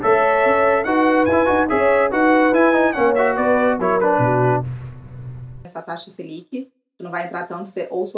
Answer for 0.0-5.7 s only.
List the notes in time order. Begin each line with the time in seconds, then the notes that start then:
0.00 A3 A4 C#5 E5
0.45 C#4
0.84 D#4 F#4 B4 F#5
1.25 E4 G#5
1.32 E4
1.46 D#4 F#4
1.68 C#4 G#4 C#5 E5
2.09 D#4 F#4 B4 F#5
2.52 E4 G#5
2.73 D#4
2.92 A#3 C#4 C#5 F#5
3.15 F#4 E5
3.35 B3 B4 D5
3.79 F#3 E4 A#4 C#5
4.00 D4 B4
4.18 B2 F#4